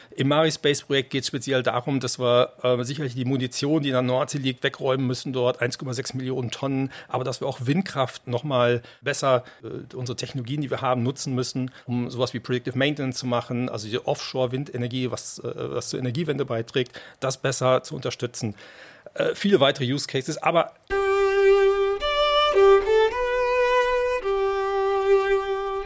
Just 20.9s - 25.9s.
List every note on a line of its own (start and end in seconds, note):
20.90 21.99 G4
22.00 22.54 D5
22.54 22.81 G4
22.85 23.11 A4
23.11 24.21 B4
24.22 25.85 G4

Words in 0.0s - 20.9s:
Im Marispace-Projekt geht es speziell darum, dass wir äh, sicherlich die Munition, die in der Nordsee liegt, wegräumen müssen dort. 1,6 Millionen Tonnen. Aber dass wir auch Windkraft nochmal besser besser äh, unsere Technologien, die wir haben, nutzen müssen, um sowas wie Predictive Maintenance zu machen, also die Offshore-Windenergie, was, äh, was zur Energiewende beiträgt, das besser zu unterstützen. Äh, viele weitere Use Cases, aber